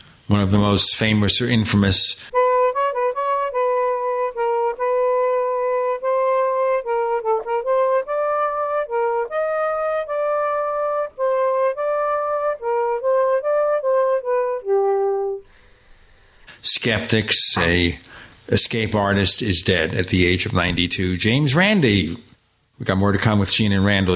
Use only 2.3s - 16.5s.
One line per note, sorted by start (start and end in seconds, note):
2.32 2.72 B4
2.72 2.92 C#5
2.92 3.13 B4
3.13 3.51 C#5
3.51 4.33 B4
4.34 4.75 A#4
4.77 6.00 B4
6.01 6.83 C5
6.83 7.21 A#4
7.21 7.42 A4
7.44 7.63 A#4
7.63 8.04 C5
8.05 8.86 D5
8.86 9.27 A#4
9.29 10.06 D#5
10.06 11.09 D5
11.17 11.74 C5
11.74 12.56 D5
12.59 13.00 A#4
13.01 13.41 C5
13.41 13.80 D5
13.80 14.21 C5
14.21 14.61 B4
14.61 15.44 G4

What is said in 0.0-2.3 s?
one of the most famous or infamous